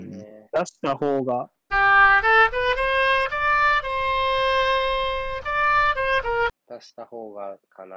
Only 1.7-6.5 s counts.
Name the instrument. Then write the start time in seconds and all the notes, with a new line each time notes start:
oboe
1.70 G4
2.22 A4
2.52 B4
2.76 C5
3.30 D5
3.82 C5
5.44 D5
5.95 C5
6.23 A#4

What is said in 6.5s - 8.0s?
出した方がかな。